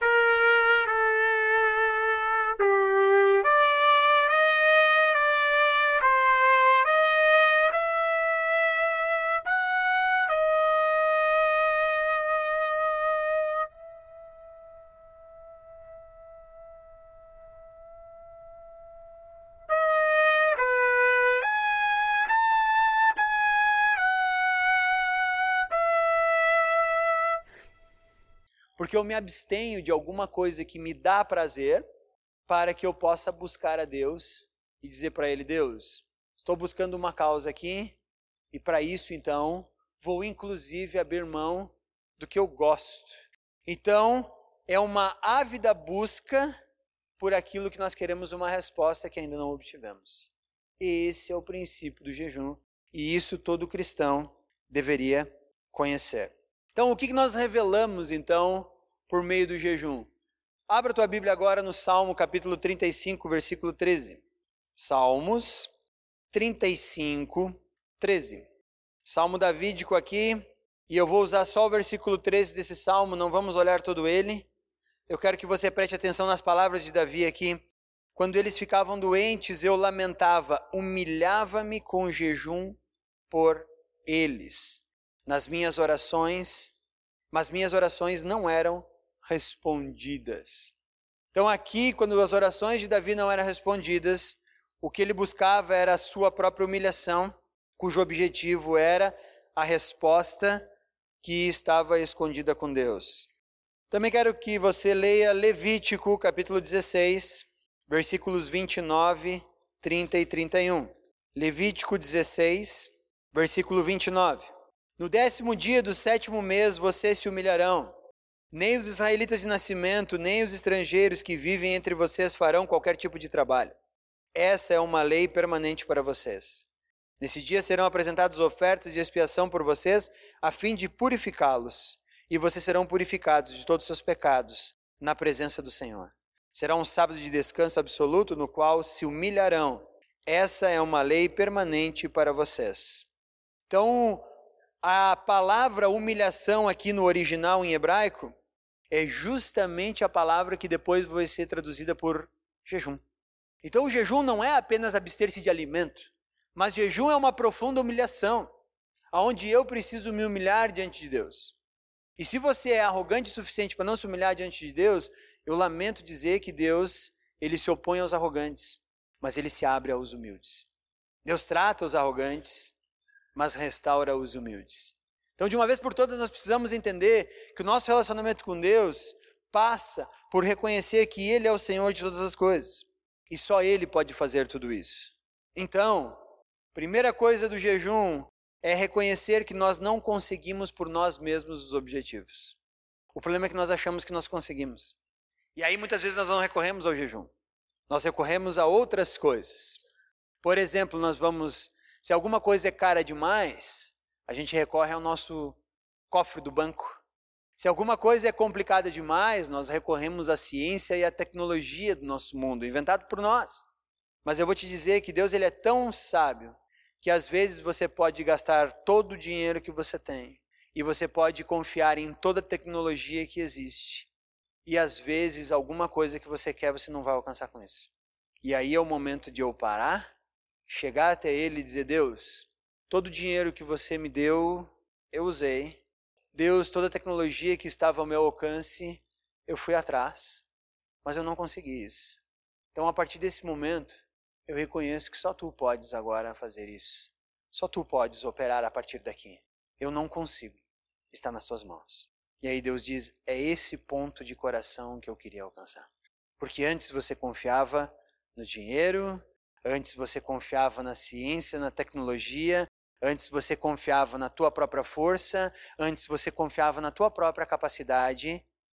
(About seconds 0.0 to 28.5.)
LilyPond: \new Staff \with { instrumentName = "trumpet" } { \time 4/4 \tempo 4 = 70 ais'4 a'2 g'4 | d''4 dis''4 d''4 c''4 | dis''4 e''2 fis''4 | dis''1 |
e''1~ | e''2. dis''4 | b'4 gis''4 a''4 gis''4 | fis''2 e''2 | }